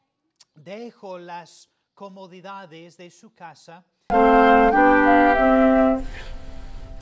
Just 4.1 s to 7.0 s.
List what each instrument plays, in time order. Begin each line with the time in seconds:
4.10 bassoon A3, clarinet C4, oboe C5, flute F5
4.71 bassoon B3, clarinet D4, oboe G4, flute G5
5.04 flute F5
5.34 clarinet C4, bassoon C4, flute E5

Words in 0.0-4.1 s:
dejó las comodidades de su casa